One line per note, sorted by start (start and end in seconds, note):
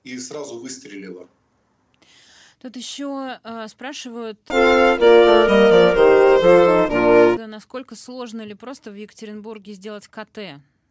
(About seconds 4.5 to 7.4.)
4.50 4.98 C4
4.50 4.99 F4
4.50 4.97 A4
4.50 4.98 F5
4.97 5.23 A#3
4.97 5.46 F4
4.97 6.40 A#4
4.97 5.48 D5
5.25 5.47 A3
5.46 5.70 G3
5.46 5.93 A#3
5.46 5.71 D#5
5.70 5.93 F3
5.70 5.94 D5
5.94 6.41 D#3
5.94 6.43 G4
5.94 6.89 C5
6.40 6.88 F3
6.40 6.65 F4
6.40 6.87 A4
6.65 6.88 D#4
6.88 7.37 A#2
6.88 7.35 D4
6.88 7.37 F4
6.88 7.37 A#4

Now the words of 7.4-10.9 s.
насколько сложно ли просто в Екатеринбурге сделать КТ.